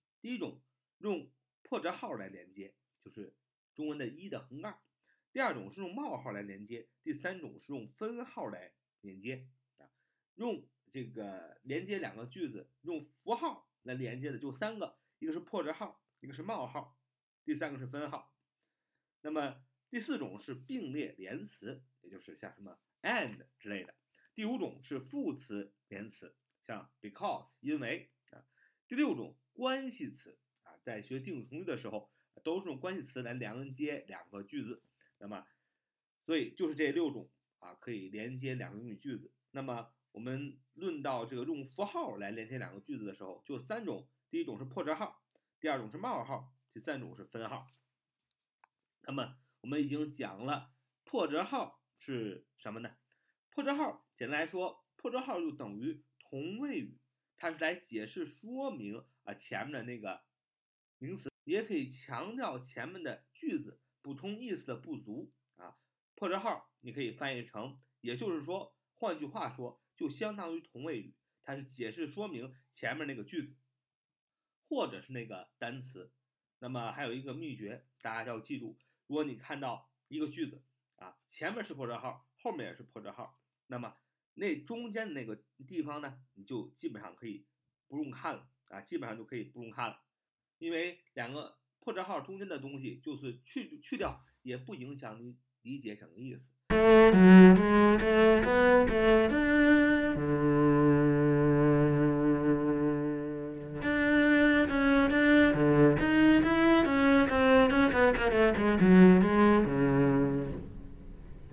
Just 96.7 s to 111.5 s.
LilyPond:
\new Staff \with { instrumentName = "cello" } { \time 4/4 \tempo 4 = 139 a4 fis4 gis4 a4 | b4 a4 d'2 | d1~ | d1~ |
d8 d'2 cis'4 d'8~ | d'8 d4 dis'4 e'4 cis'8~ | cis'8 c'4 cis'8 b8 ais8 a8 gis8 | fis4 gis4 cis2 | }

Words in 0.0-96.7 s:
第一种用破折号来连接，就是中文的一的横杠；第二种是用冒号来连接；第三种是用分号来连接啊。用这个连接两个句子，用符号来连接的就三个，一个是破折号，一个是冒号，第三个是分号。那么第四种是并列连词，也就是像什么 and 之类的。第五种是副词连词，像 because 因为。第六种。关系词啊，在学定语从句的时候，都是用关系词来连接两个句子。那么，所以就是这六种啊，可以连接两个英语句子。那么，我们论到这个用符号来连接两个句子的时候，就三种：第一种是破折号，第二种是冒号，第三种是分号。那么，我们已经讲了破折号是什么呢？破折号简单来说，破折号就等于同位语。它是来解释说明啊前面的那个名词，也可以强调前面的句子不同意思的不足啊。破折号你可以翻译成，也就是说，换句话说，就相当于同位语，它是解释说明前面那个句子，或者是那个单词。那么还有一个秘诀，大家要记住：如果你看到一个句子啊，前面是破折号，后面也是破折号，那么。那中间的那个地方呢，你就基本上可以不用看了啊，基本上就可以不用看了，因为两个破折号中间的东西就是去去掉也不影响你理解整个意思。